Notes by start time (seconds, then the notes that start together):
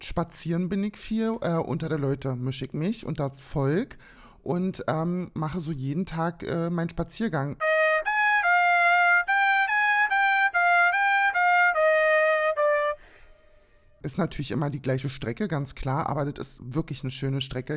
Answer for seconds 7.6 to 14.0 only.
7.60 D#5
8.04 G#5
8.43 F5
9.27 G5
9.68 G#5
10.09 G5
10.53 F5
10.92 G5
11.33 F5
11.74 D#5
12.56 D5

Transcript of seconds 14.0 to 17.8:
Ist natürlich immer die gleiche Strecke, ganz klar, aber das ist wirklich eine schöne Strecke.